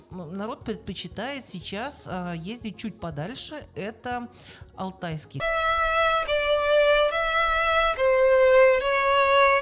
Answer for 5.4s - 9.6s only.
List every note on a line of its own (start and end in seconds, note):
5.40 6.25 E5
6.27 7.11 D5
7.11 7.95 E5
7.96 8.80 C5
8.80 9.62 C#5